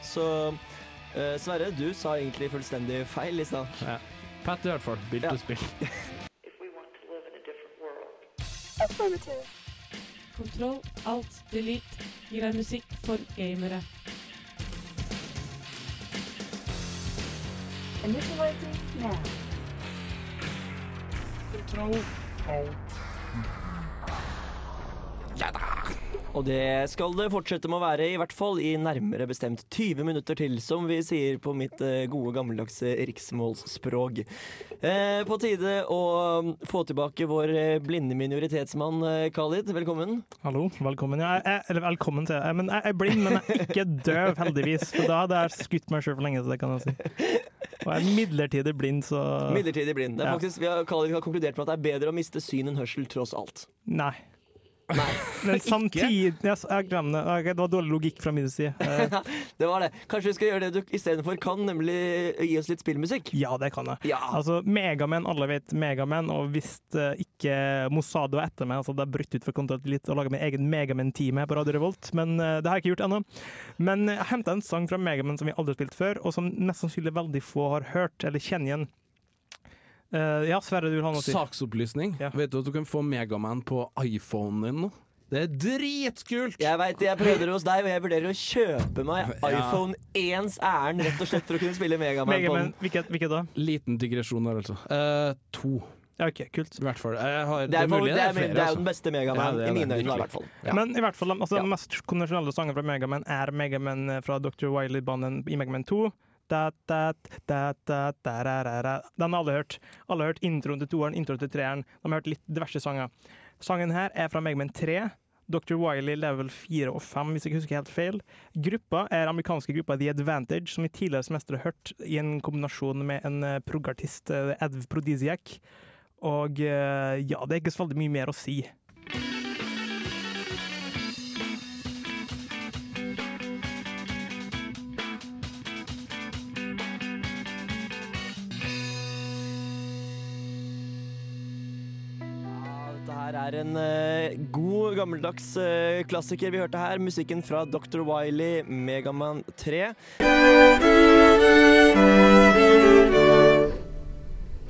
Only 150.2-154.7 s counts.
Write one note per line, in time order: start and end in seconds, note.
150.20 150.81 B3
150.20 150.78 D4
150.20 150.79 B4
150.20 150.79 G5
150.80 151.36 C#4
150.80 151.37 E4
150.80 151.95 A4
150.80 151.38 E5
151.36 151.93 D4
151.36 152.54 D4
151.36 151.94 F#5
151.93 152.51 G3
151.93 152.53 B4
151.93 153.10 E5
152.54 153.12 A3
152.54 153.11 C#4
152.54 152.81 A4
152.81 153.08 G4
153.08 153.70 D3
153.08 153.69 A3
153.08 153.66 F#4
153.08 153.70 D5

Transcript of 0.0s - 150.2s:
Så eh, Sverre, du sa egentlig fullstendig feil i stad. Ja. Pat i hvert fall. Bilt Ja. du spill. Kontroll, alt, delete gir deg musikk for gamere. Initializing now. Kontroll, alt. Og det skal det fortsette med å være, i hvert fall i nærmere bestemt 20 minutter til, som vi sier på mitt eh, gode gammeldagse riksmålsspråk. Eh, på tide å mm, få tilbake vår eh, blinde minoritetsmann eh, Khalid. Velkommen. Hallo, velkommen. Ja, jeg, eller velkommen til jeg, men jeg er blind, men jeg er ikke døv, heldigvis. For da hadde jeg skutt meg sjøl for lenge, så det kan jeg si. Og jeg er midlertidig blind, så Midlertidig blind. Det er faktisk, vi har, Khalid har konkludert med at det er bedre å miste syn enn hørsel, tross alt. Nei. Men samtidig Jeg, glemmer det. Det var dårlig logikk fra min side. Det var det. Kanskje vi skal gjøre det du istedenfor kan, nemlig gi oss litt spillmusikk? Ja, det kan jeg. Ja. Altså, Megaman, alle vet Megaman, og hvis eh, ikke Mossad var etter meg, altså det er brutt ut for Control litt å lage min egen Megaman-team her på Radio Revolt, men eh, det har jeg ikke gjort ennå. Men jeg henta en sang fra Megaman som vi aldri har spilt før, og som mest sannsynlig veldig få har hørt eller kjenner igjen. Eh, ja, Sverre, du vil ha noe å si? Saksopplysning. Vet du at du kan få Megaman på iPhonen din nå? Det er dritkult! Jeg veit jeg prøvde det hos deg, og jeg vurderer å kjøpe meg Ja. iPhone 1s ærend rett og slett for å kunne spille Megaman på den. hvilket, hvilket da? Liten digresjon der, altså. Uh, to. Ja, ok, kult. I hvert fall. Jeg har, Det er, mulig det er, flere, det er jo altså. den beste Megaman Ja, det er i mine øyne, i hvert fall. Ja. Men i hvert fall, altså, Ja. den mest konvensjonelle sangen fra Megaman er Megaman eh, fra Dr. Wiley-banen i Megaman 2. Den har alle hørt. Alle har hørt introen til toeren, introen til treeren. De har hørt litt diverse sanger. Sangen her er fra Megman 3. Dr. Wiley level 4 og 5, hvis jeg ikke husker helt feil. Gruppa er amerikanske gruppa The Advantage, som i tidligere semester har hørt i en kombinasjon med en eh, prog-artist, eh, Prodisiac. Og eh, ja, det er ikke så veldig mye mer å si. Er en uh, god, gammeldags uh, klassiker vi hørte her. Musikken fra Dr. Wiley, Megaman 3.